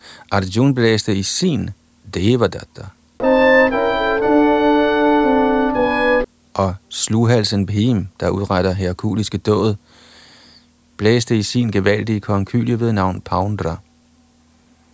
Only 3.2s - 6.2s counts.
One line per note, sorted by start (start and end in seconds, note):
3.20 3.72 C4
3.20 3.71 D#4
3.20 3.70 C5
3.20 3.71 A5
3.70 4.23 C#4
3.70 4.20 E4
3.70 3.96 A#4
3.70 4.21 G5
3.97 5.74 A4
4.20 6.23 D4
4.20 5.23 D4
4.20 5.73 F#5
5.23 5.74 C4
5.73 6.24 B3
5.73 6.24 B4
5.73 6.24 G#5